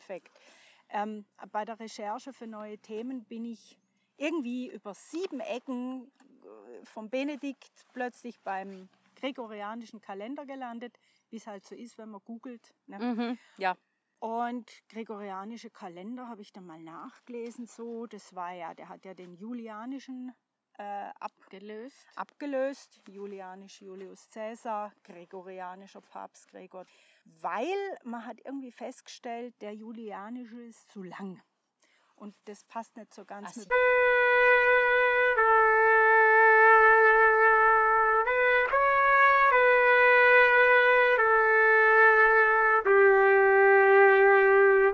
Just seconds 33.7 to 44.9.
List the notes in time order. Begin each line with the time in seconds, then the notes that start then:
33.70 B4
35.36 A4
38.25 B4
38.71 C#5
39.51 B4
41.17 A4
42.85 G4